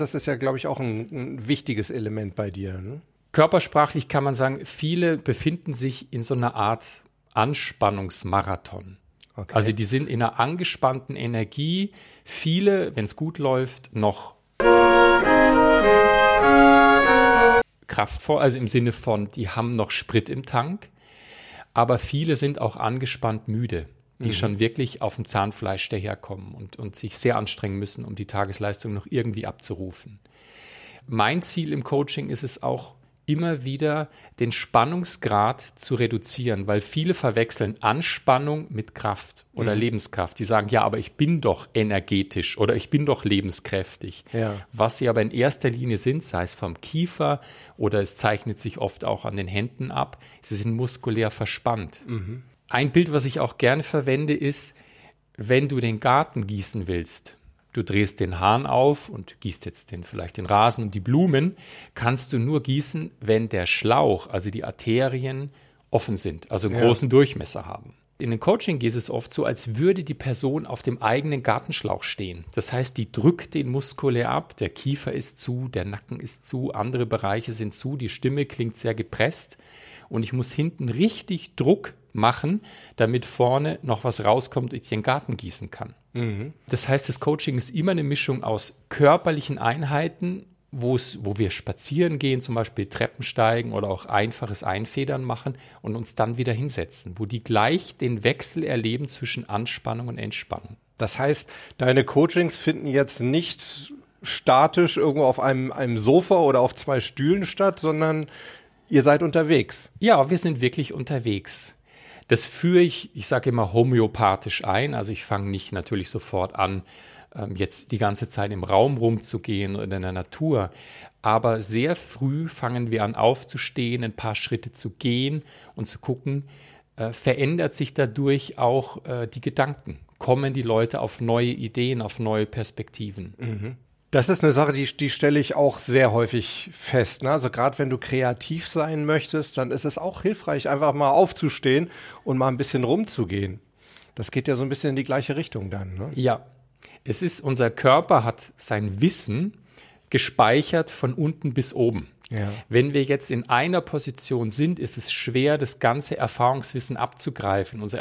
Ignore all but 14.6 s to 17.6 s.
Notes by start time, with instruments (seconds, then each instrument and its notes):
14.60 double bass A#3, saxophone F4, oboe A#4, clarinet C#5
15.21 double bass C4, saxophone D#4, oboe G#4, clarinet D#5
15.52 oboe A#4
15.80 double bass G#3, saxophone G#4, oboe C5
16.41 double bass C#4, oboe C#5, clarinet F5
17.04 double bass C4, saxophone A#4, clarinet F#5
17.33 double bass A#3